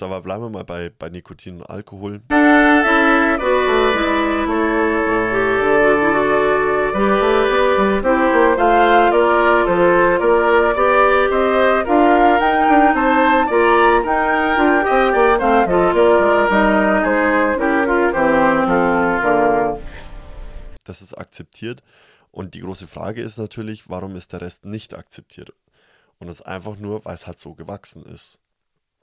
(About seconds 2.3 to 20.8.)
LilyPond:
<<
  \new Staff \with { instrumentName = "flute" } { \time 4/4 \tempo 4 = 110 fis''4 e''4 d''2 | cis''2 d''2~ | d''2~ d''8 c''4 f''8~ | f''8 d''4 c''4 d''4.~ |
d''8 dis''4 f''4 g''4 a''8~ | a''8 ais''4 g''2~ g''8 | f''8 dis''8 d''4 dis''4 c''4 | ais'4 c''4 a'4 ais'4 | }
  \new Staff \with { instrumentName = "oboe" } { \time 4/4 a'2 b'2 | a'1~ | a'8 b'2 g'4 c''8~ | c''8 ais'4 a'4 ais'4 d''8~ |
d''8 c''4 ais'2 c''8~ | c''8 d''4 ais'4. dis''8 d''8 | c''8 a'8 ais'2 gis'4 | g'8 f'8 g'4 f'2 | }
  \new Staff \with { instrumentName = "clarinet" } { \time 4/4 d'4 e'4 fis'4 e'4~ | e'4. g'4 fis'16 e'16 fis'4~ | fis'8 g'2 e'4 f'8~ | f'2.~ f'8 g'8~ |
g'4. f'4 dis'4.~ | dis'8 f'4 dis'4 f'8 g'4 | c'8 f'4. dis'2 | e'8 f'8 c'2 ais4 | }
  \new Staff \with { instrumentName = "bassoon" } { \time 4/4 d'4 cis'4 b8 a8 gis4 | a4 a,4 d2~ | d8 g8 a8 b8 g8 c'8 ais8 a8~ | a8 ais4 f4 ais4 b8~ |
b8 c'4 d'4 dis'8 d'8 c'8~ | c'8 ais4 dis'4 d'8 c'8 ais8 | a8 f8 ais8 gis8 g4 gis4 | cis'4 e4 f4 d4 | }
>>